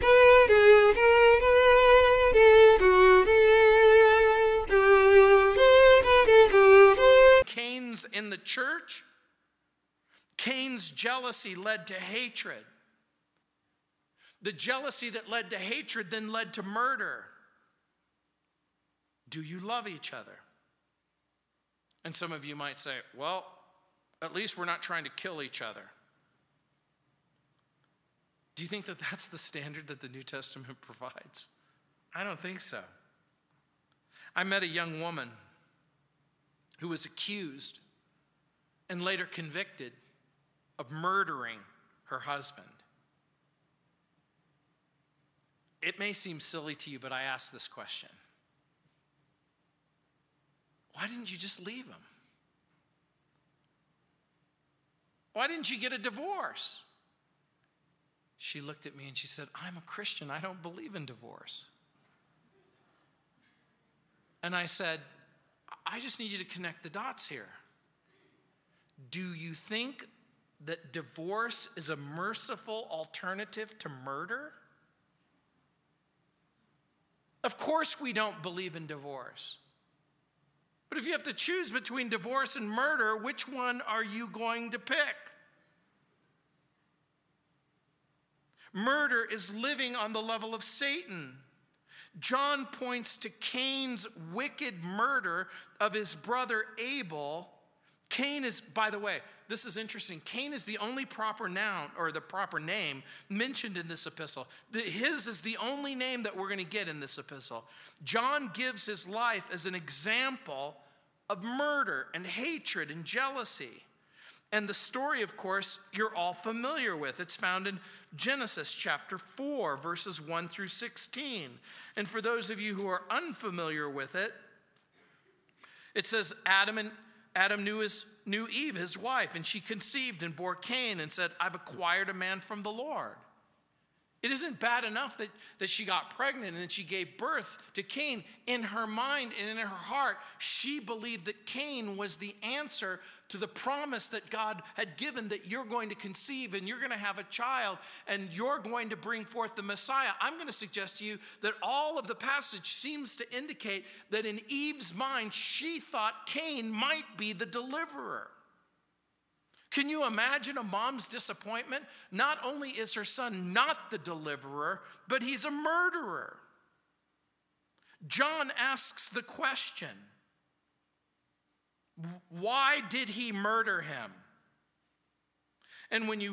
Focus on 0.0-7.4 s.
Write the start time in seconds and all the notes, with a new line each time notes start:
0.01 B4
0.48 G#4
0.95 A#4
1.40 B4
2.32 A4
2.80 F#4
3.25 A4
4.69 G4
5.56 C5
6.03 B4
6.26 A4
6.51 G4
6.97 C5